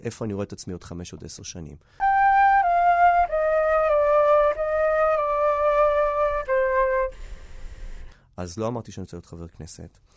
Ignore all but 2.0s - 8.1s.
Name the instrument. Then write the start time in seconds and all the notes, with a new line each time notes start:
flute
2.00 G5
2.62 F5
3.29 D#5
3.89 D5
4.55 D#5
5.16 D5
6.47 C5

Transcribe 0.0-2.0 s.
איפה אני רואה את עצמי עוד חמש, עוד עשר שנים?